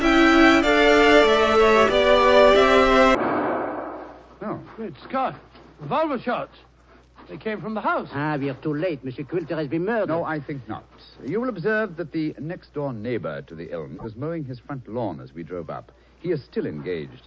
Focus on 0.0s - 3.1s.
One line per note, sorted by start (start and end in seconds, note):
0.00 0.63 C#4
0.00 0.64 E4
0.00 0.62 E5
0.00 0.62 G5
0.62 1.24 D4
0.62 1.74 A4
0.62 1.57 D5
0.62 1.26 F5
1.24 1.87 A3
1.24 1.91 E5
1.58 1.89 C#5
1.74 3.15 G4
1.89 2.53 B3
1.89 2.84 D5
1.89 2.55 D5
2.55 3.15 C4
2.55 3.15 E5
2.88 3.15 C5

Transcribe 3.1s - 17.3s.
Oh, Great Scott. Revolver shots. They came from the house. Ah, we are too late. Monsieur Quilter has been murdered. no, I think not. You will observe that the next door neighbor to the elm was mowing his front lawn as we drove up. He is still engaged